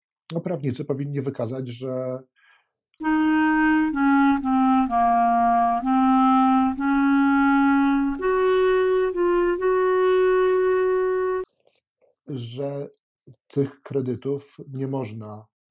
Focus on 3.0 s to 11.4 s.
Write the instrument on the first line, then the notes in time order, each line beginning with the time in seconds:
clarinet
3.00 D#4
3.91 C#4
4.40 C4
4.87 A#3
5.81 C4
6.75 C#4
8.19 F#4
9.12 F4
9.58 F#4